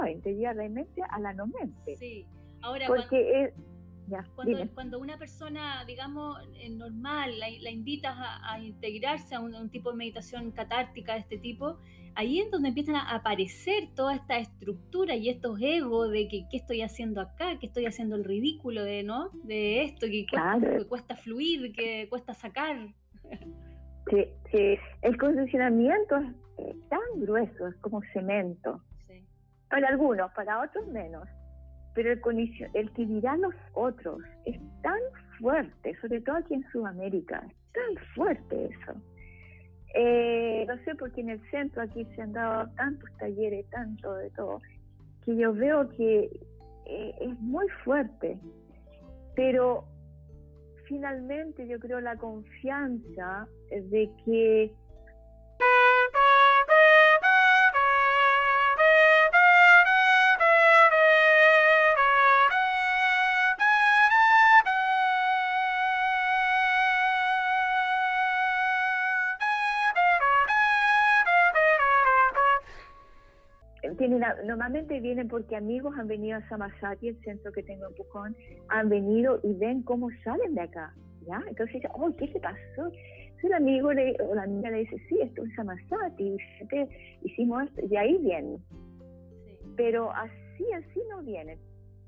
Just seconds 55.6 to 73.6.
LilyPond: \new Staff \with { instrumentName = "trumpet" } { \time 4/4 \tempo 4 = 113 b'4 cis''4 dis''4 fis''4 | cis''2 dis''4 f''4 | fis''4 e''4 dis''2 | cis''4 fis''2 gis''4 |
a''4 fis''2.~ | fis''1~ | fis''2 gis''4 f''8 cis''8 | gis''4. f''8 dis''8 cis''8 c''8 cis''8 | }